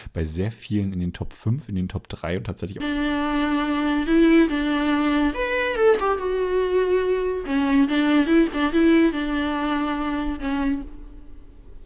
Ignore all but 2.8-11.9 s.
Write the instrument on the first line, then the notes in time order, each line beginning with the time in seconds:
viola
2.80 D4
4.06 E4
4.49 D4
5.34 B4
5.76 A4
6.00 G4
6.18 F#4
7.45 C#4
7.88 D4
8.26 E4
8.53 D4
8.73 E4
9.12 D4
10.39 C#4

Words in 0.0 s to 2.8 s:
bei sehr vielen in den Top 5, in den Top 3 und tatsächlich